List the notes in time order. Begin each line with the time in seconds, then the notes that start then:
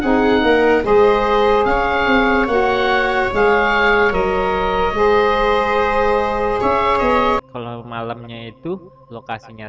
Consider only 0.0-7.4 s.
0.00 C4 D#4 G#4 F#5
0.42 A#3 A#4
0.83 G#3 G#4 C5 D#5
1.64 C#4 C#5 F5
2.06 C4
2.47 A#3 F#4 F#5
3.31 G#3 G#4 F5
4.10 F#3 A#4 D#5
4.92 G#3 G#4 C5
6.60 C#4 C#5 E5
6.98 B3 D#5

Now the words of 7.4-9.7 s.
kalau malamnya itu lokasinya